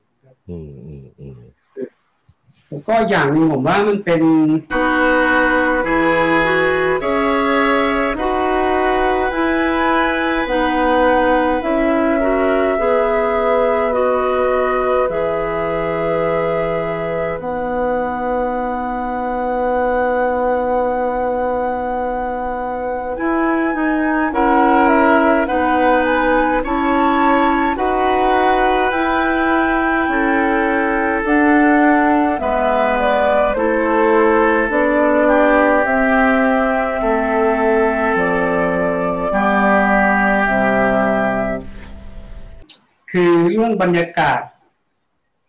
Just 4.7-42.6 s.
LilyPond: <<
  \new Staff \with { instrumentName = "flute" } { \time 4/4 \tempo 4 = 52 b'2 e''4 fis''4 | gis''4 fis''4 e''2 | dis''4 e''2 fis''4~ | fis''1 |
gis''4 fis''8 e''8 fis''8 gis''8 a''4 | fis''4 g''2 fis''4 | e''8 d''8 c''4 d''4 e''4~ | e''4 d''2 e''4 | }
  \new Staff \with { instrumentName = "oboe" } { \time 4/4 fis'4 gis'4 cis''4 b'4~ | b'2~ b'8 ais'8 b'4~ | b'1~ | b'1~ |
b'4 ais'4 b'4 cis''4 | b'2 a'2 | b'4 a'4. g'4. | a'2 g'2 | }
  \new Staff \with { instrumentName = "clarinet" } { \time 4/4 dis'4 e'8 fis'8 gis'4 fis'4 | e'4 dis'4 e'8 fis'8 gis'4 | fis'4 gis'2 dis'4~ | dis'1 |
e'8 dis'8 e'4 dis'4 e'4 | fis'4 e'2 d'4 | b4 e'4 d'4 c'4~ | c'2 b4 g4 | }
  \new Staff \with { instrumentName = "bassoon" } { \time 4/4 b4 e4 cis'4 dis'4 | e'4 b4 cis'4 b4~ | b4 e2 b4~ | b1 |
e'8 dis'8 cis'4 b4 cis'4 | dis'4 e'4 cis'4 d'4 | gis4 a4 b4 c'4 | a4 f4 g4 c4 | }
>>